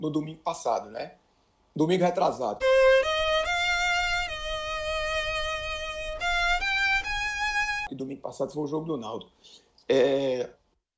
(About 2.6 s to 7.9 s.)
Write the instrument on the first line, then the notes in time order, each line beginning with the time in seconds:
violin
2.60 C5
3.02 D#5
3.45 F5
4.28 D#5
6.20 F5
6.60 G5
7.04 G#5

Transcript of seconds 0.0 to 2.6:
no, domingo passado, né? Domingo retrasado,